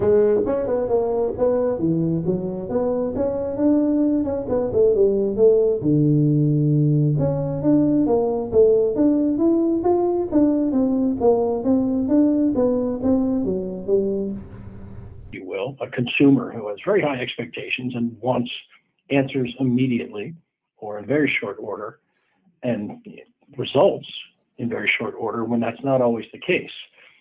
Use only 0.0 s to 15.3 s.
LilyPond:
\new Staff \with { instrumentName = "tuba" } { \time 4/4 \tempo 4 = 134 gis4 cis'8 b8 ais4 b4 | e4 fis4 b4 cis'4 | d'4. cis'8 b8 a8 g4 | a4 d2. |
cis'4 d'4 ais4 a4 | d'4 e'4 f'4 d'4 | c'4 ais4 c'4 d'4 | b4 c'4 fis4 g4 | }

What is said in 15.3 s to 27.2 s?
you will, a consumer who has very high expectations and wants answers immediately or in very short order and results in very short order when that's not always the case.